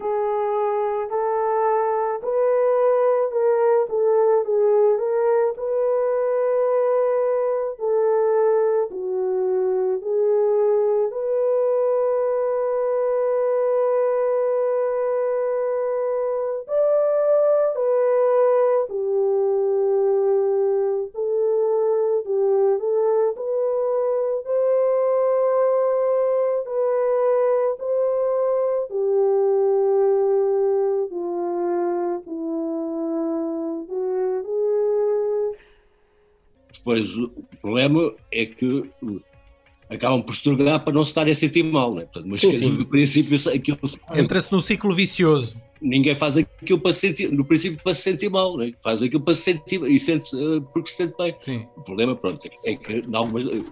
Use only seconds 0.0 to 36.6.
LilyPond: \new Staff \with { instrumentName = "horn" } { \time 4/4 \tempo 4 = 54 gis'4 a'4 b'4 ais'8 a'8 | gis'8 ais'8 b'2 a'4 | fis'4 gis'4 b'2~ | b'2. d''4 |
b'4 g'2 a'4 | g'8 a'8 b'4 c''2 | b'4 c''4 g'2 | f'4 e'4. fis'8 gis'4 | }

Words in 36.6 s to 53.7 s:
depois o problema é que uh, acabam por se drogar para não se estarem a sentir mal, não é? Portanto, mas sim, sim. no princípio aquilo... Entra-se no ciclo vicioso. Ninguém faz aquilo para se sentir, no princípio para se sentir mal, não é? faz aquilo para se sentir e sente uh, porque se sente bem. Sim. O problema, pronto, é que em algumas,